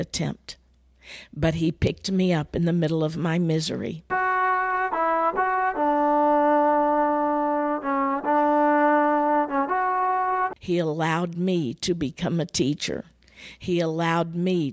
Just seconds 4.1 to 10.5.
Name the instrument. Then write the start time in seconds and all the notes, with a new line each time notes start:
trombone
4.10 F#4
4.92 E4
5.36 F#4
5.75 D4
7.82 C#4
8.25 D4
9.48 C#4
9.68 F#4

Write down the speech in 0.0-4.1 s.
attempt. But He picked me up in the middle of my misery.